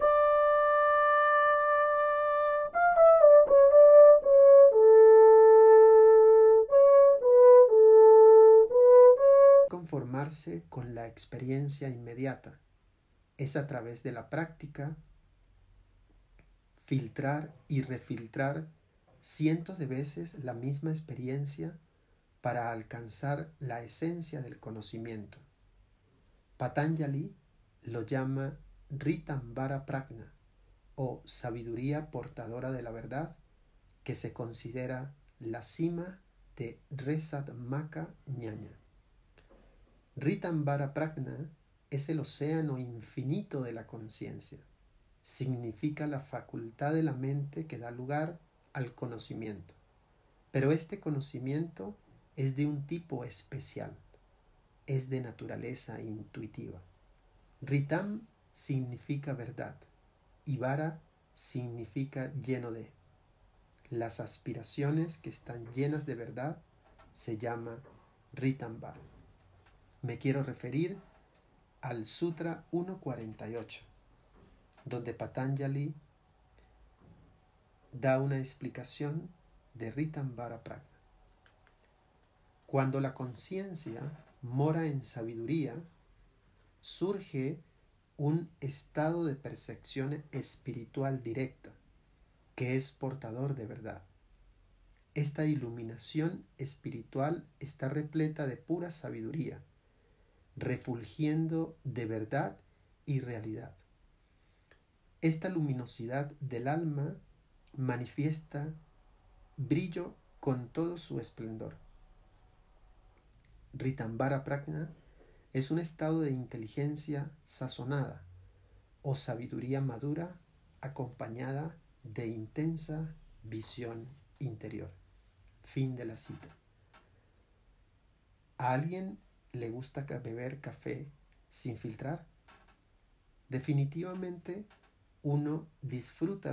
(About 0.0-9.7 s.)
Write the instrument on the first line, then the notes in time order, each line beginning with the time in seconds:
horn
0.00 D5
2.73 F5
2.96 E5
3.21 D5
3.47 C#5
3.71 D5
4.22 C#5
4.72 A4
6.68 C#5
7.21 B4
7.68 A4
8.69 B4
9.16 C#5